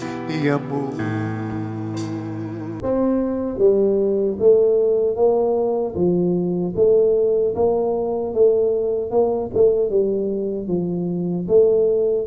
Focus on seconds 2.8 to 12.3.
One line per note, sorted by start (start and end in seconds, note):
2.82 3.58 C4
3.58 4.37 G3
4.39 5.15 A3
5.15 5.94 A#3
5.95 6.74 F3
6.75 7.54 A3
7.55 8.33 A#3
8.33 9.11 A3
9.11 9.50 A#3
9.54 9.90 A3
9.90 10.67 G3
10.67 11.46 F3
11.48 12.27 A3